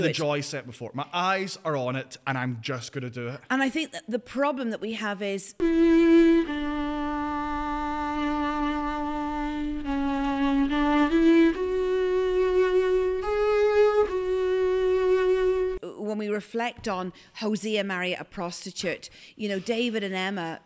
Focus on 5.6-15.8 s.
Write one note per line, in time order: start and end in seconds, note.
5.60 6.45 E4
6.46 9.84 D4
9.84 10.69 C#4
10.69 11.10 D4
11.10 11.52 E4
11.54 13.22 F#4
13.22 14.07 G#4
14.08 15.77 F#4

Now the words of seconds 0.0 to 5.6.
the it. joy set before. My eyes are on it, and I'm just going to do it. And I think that the problem that we have is